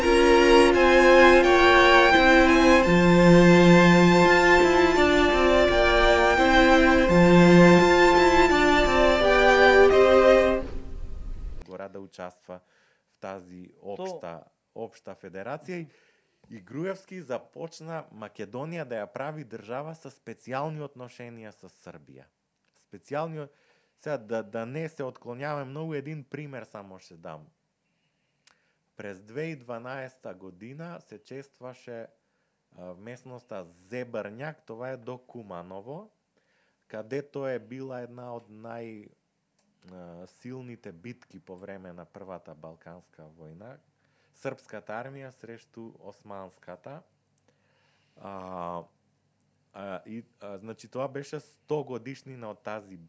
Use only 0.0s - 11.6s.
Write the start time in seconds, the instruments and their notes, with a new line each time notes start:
0.00 cello C#4, viola F4, violin A#4 A#5
0.74 cello C4, violin C5 G#5
1.43 cello A#3, violin C#5 G5
2.11 cello C4, viola E4, violin C5
2.48 violin G#5
2.83 cello F3, viola F4, violin A5
4.24 cello F4
4.62 cello E4
4.96 cello D4, violin D5
5.32 cello C4
5.68 cello A#3, violin G5
6.37 cello C4, viola E4, violin C5
7.08 cello F3, viola F4, violin A5
7.80 cello F4
8.17 cello E4
8.49 cello D4, violin D5
8.86 cello C4
9.19 cello B3, viola G4, violin G5
9.89 cello C4, violin C5 D#5